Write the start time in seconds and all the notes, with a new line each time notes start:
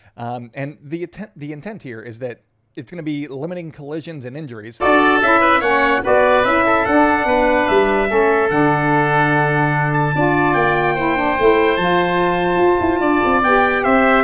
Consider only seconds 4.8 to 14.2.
4.80 D4 F#4 A4 D5
5.22 C#4 E4 E5
5.40 B4
5.60 A#3 C#4 C#5 F#5
6.03 B3 F#4 B4 D5
6.44 C#4 E4 E5
6.65 A4
6.85 D4 F#5
7.25 B3 B4
7.67 G3 E5
8.07 A3 C#4 A4
8.50 D3 D4 F#5
9.93 A5
10.15 D4 F4 D5
10.53 A#3 G5
10.94 E4 C5
11.16 D4
11.38 A3 E4
11.77 F3 F4 A5
12.57 F4
12.80 E4
13.00 D4 D5
13.25 C4
13.43 B3 G4 G5
13.83 C4 C5 E5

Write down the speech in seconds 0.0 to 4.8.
Um, and the intent, the intent here is that it's going to be limiting collisions and injuries.